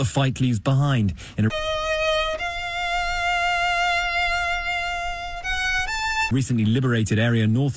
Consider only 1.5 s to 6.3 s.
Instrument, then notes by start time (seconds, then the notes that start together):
violin
1.50 D#5
2.38 F5
5.43 F#5
5.87 A5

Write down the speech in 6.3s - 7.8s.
recently liberated area north